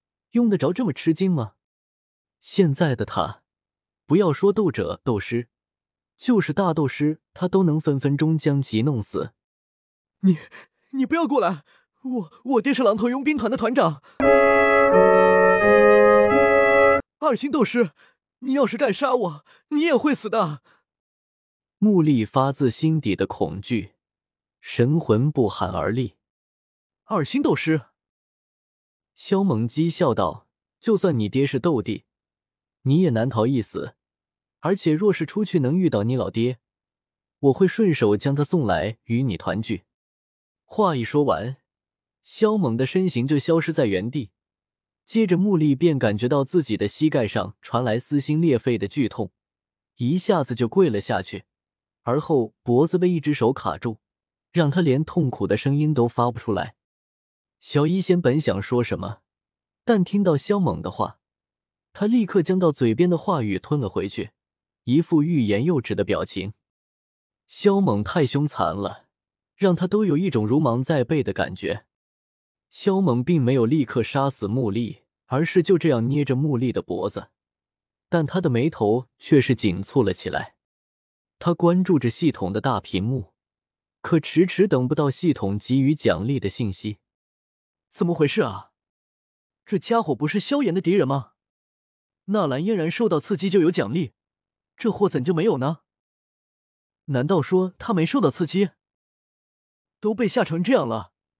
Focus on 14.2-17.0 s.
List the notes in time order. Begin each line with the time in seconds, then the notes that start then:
14.20 C#4 G#4 C#5 E5
14.90 F#3 A4 D#5
15.59 G#3 G#4 C5
16.29 C#4 C#5 E5